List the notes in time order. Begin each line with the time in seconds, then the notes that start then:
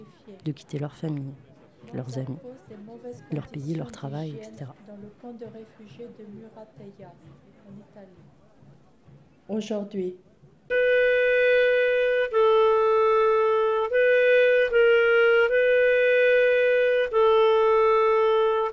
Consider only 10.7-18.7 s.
10.70 B4
12.31 A4
13.90 B4
14.70 A#4
15.49 B4
17.11 A4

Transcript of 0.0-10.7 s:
de quitter leur famille, leurs amis, leur pays, leur travail, etc. Dans le camp de réfugiés de Murateya, en Italie. Aujourd'hui,